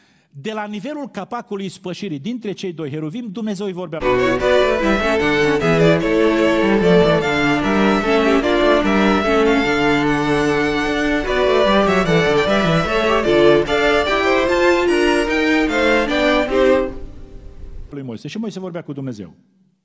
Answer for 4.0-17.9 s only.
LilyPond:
<<
  \new Staff \with { instrumentName = "violin" } { \time 4/4 \tempo 4 = 149 b'8 cis''8 d''4 e''4 fis''4 | e''8 d''8 cis''2 d''4 | f''4 e''2 d''4 | e''4. f''4. fis''4~ |
fis''2 d''4. e''8 | fis''8. g''16 e''2 d''4 | f''4 g''4 a''4 ais''4 | g''4 f''4 g''4 c''4 | }
  \new Staff \with { instrumentName = "violin" } { \time 4/4 fis'4 b'4. a'4. | gis'4 a'2.~ | a'4 ais'4 a'8 g'8 f'4 | ais'4 a'2.~ |
a'2 b'4. cis''8 | d''2 cis''4 a'4 | d''4. c''4. ais'4~ | ais'4 c''4 d''4 g'4 | }
  \new Staff \with { instrumentName = "viola" } { \time 4/4 d'8 e'8 fis'4 e'8 cis'8 d'8 cis'8 | b8 e'2~ e'8 a4 | d'2 cis'4 d'4~ | d'4 cis'4 d'2~ |
d'2 fis'4 g'4 | a'4 b'4 a'8 g'8 f'4 | a'4 g'4 f'2 | dis'2 d'4 dis'4 | }
  \new Staff \with { instrumentName = "cello" } { \time 4/4 b,4 b8 a8 g8 a8 d4 | e4 a4. g8 f8 e8 | d4 g4 a4 ais8 a8 | g4 a4 d2~ |
d4 d'4 b8 a8 g8 fis8 | e8 d8 g8 e8 a4 d4 | d'4 e'4 f'4 d'4 | dis'4 a4 b4 c'4 | }
>>